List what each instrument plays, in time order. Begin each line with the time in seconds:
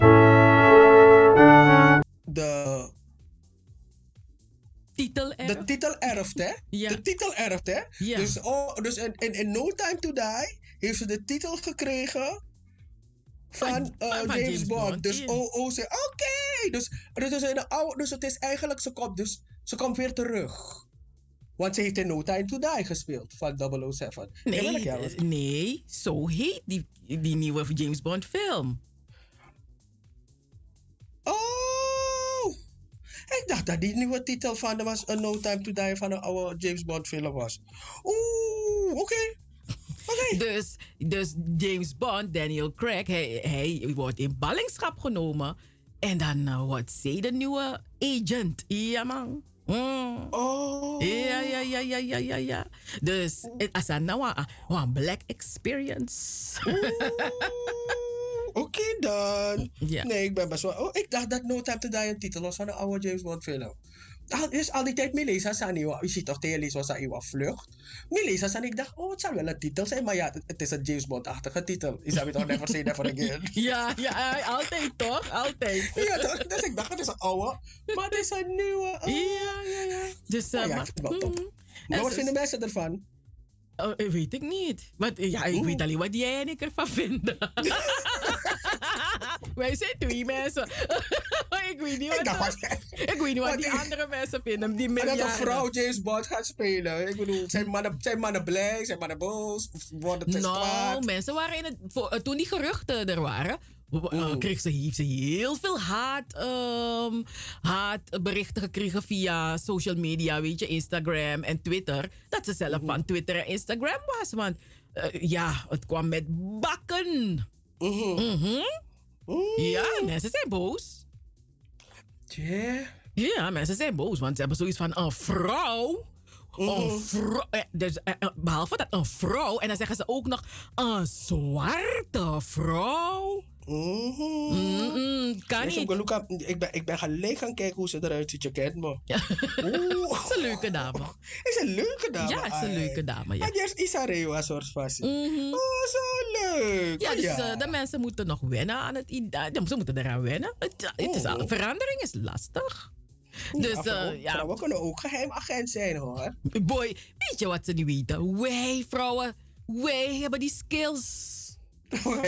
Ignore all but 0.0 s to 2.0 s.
0.00 tuba A2, trombone C#4, horn A4, trumpet E5
0.68 tuba A3
1.35 tuba D3, trombone D4, trumpet F#5
1.66 trombone C#4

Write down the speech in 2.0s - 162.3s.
de titel erft. De titel erft, hè? De titel erft, hè? Ja. Dus, oh, dus in, in, in No Time to Die heeft ze de titel gekregen van, eh, van James, James Bond. Bond, Dus ja. oh, oh, ze, oké. Dus, dus, dus, de oude, dus het is eigenlijk, ze komt, dus, ze komt weer terug. Want ze heeft in No Time to Die gespeeld van 007. Nee, was het? nee, zo heet die, die nieuwe James Bond film. Oh! Ik dacht dat die nieuwe titel van de was A No Time to Die van een oude James Bond film was. Oeh, oké. Dus, dus James Bond, Daniel Craig, hij, hij wordt in ballingschap genomen. En dan eh, wordt zij de nieuwe agent. Ja, man. Mm. Oh. Ja, ja, ja, ja, ja, ja, ja. Dus, is een, nou een, black experience. Oké dan. Ja. Nee, ik ben best wel... Oh, ik dacht dat No Time to Die een titel was van een oude James Bond film. Al, dus al die tijd Melissa Sani, je ziet toch Sani was vlucht. Melissa Sani, ik dacht, oh, het zal wel een titel zijn. Maar ja, het, het is een James Bond-achtige titel. Is dat toch Never Say Never Again? ja, ja, altijd toch? Altijd. ja, toch? Dus ik dacht, het is een oude. Maar het is een nieuwe. Oh. Ja, ja, ja. Dus, Nou eh, ja, maar- wel top. Mm. Maar wat En- vinden mensen ervan? Oh, eh, weet ik niet. Want, eh, ja, ik weet alleen wat jij en ik ervan vinden. Wij zijn twee mensen. Ik weet niet wat, Ik dacht, ik weet niet wat wat die andere mensen vinden. Die En dat een vrouw James Bond gaat spelen. Ik bedoel, zijn mannen, zijn mannen blij, zijn mannen boos, worden Nou, kwaad. mensen waren in het. voor- eh, toen die geruchten er waren. kreeg ze, heeft ze heel veel haat, ehm, haatberichten gekregen via social media, weet je, Instagram en Twitter. Dat ze zelf van Twitter en Instagram was. Want eh, ja, het kwam met bakken. Ja, mensen zijn boos. Ja, mensen zijn boos, want ze hebben zoiets van een vrouw. Een vrouw. eh, Dus, eh, eh, behalve dat een vrouw. En dan zeggen ze ook nog een zwarte vrouw. Mm-mm, kan Nee, niet. Soemke Luca, ik, ben, ik ben gelijk gaan kijken hoe ze eruit ziet. Je kent me. Het is een leuke dame. Is een leuke dame. Ja, is een leuke dame, ja. Maar eerst Isareo als soort passie. Mhm. Oh, zo leuk. Ja, Oh, dus eh, de mensen moeten nog wennen aan het idee. Ja, Ze moeten eraan wennen. Het, het is al, verandering is lastig. Dus Ja, eh, vrouwen- ja, Vrouwen kunnen ook geheim agent zijn hoor. boy, weet je wat ze niet weten? Wij vrouwen, wij hebben die skills.